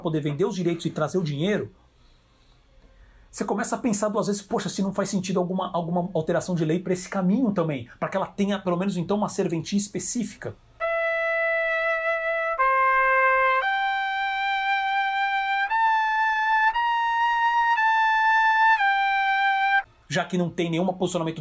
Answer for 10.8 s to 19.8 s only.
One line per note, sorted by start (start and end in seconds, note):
10.80 12.58 E5
12.58 13.61 C5
13.61 15.68 G5
15.69 16.72 A5
16.73 17.76 A#5
17.76 18.77 A5
18.77 19.81 G5